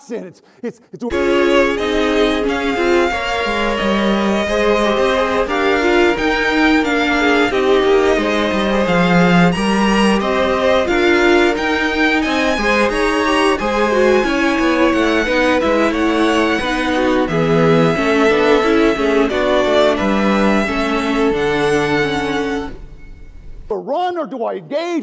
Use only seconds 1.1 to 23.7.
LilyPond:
<<
  \new Staff \with { instrumentName = "violin" } { \time 4/4 \tempo 4 = 89 cis''4 dis''4 f''2 | dis''2~ dis''8 f''4 g''8~ | g''8 f''4 dis''2 f''8~ | f''8 ais''4 dis''4 f''4 g''8~ |
g''8 gis''4 ais''4 gis''4.~ | gis''8 fis''4 e''8 fis''2 | e''2. d''4 | e''2 fis''2 | }
  \new Staff \with { instrumentName = "violin" } { \time 4/4 gis'2. cis''4~ | cis''4 c''4. ais'4.~ | ais'4 gis'8 g'4 c''4.~ | c''8 ais'4 c''4 ais'4.~ |
ais'8 dis''8 c''8 cis''4 c''4 cis''8~ | cis''4 b'4 cis''4 b'8 fis'8 | gis'4 a'4. gis'8 fis'4 | b'4 a'2. | }
  \new Staff \with { instrumentName = "viola" } { \time 4/4 f'4 dis'4 cis'8 f'8 ais'4~ | ais'4 gis'8 g'8 gis'8 g'8 f'8 dis'8~ | dis'8 d'4 dis'4.~ dis'16 gis'8.~ | gis'8 g'2 f'4 dis'8~ |
dis'4 gis'4 g'8 gis'8 fis'8 e'8~ | e'4 dis'8 e'4. dis'4 | b4 cis'8 d'8 e'8 cis'8 d'4~ | d'4 cis'4 d'4 cis'4 | }
  \new Staff \with { instrumentName = "cello" } { \time 4/4 cis'4 c'4 cis'8 c'8 ais8 gis8 | g4 gis8. c'8. d'4 dis'8~ | dis'8 ais4 c'8 ais8 gis8 g8 f8~ | f8 g4 c'4 d'4 dis'8~ |
dis'8 c'8 gis8 dis'4 gis4 cis'8 | b8 a8 b8 gis8 a4 b4 | e4 a8 b8 cis'8 a8 b8 a8 | g4 a4 d2 | }
>>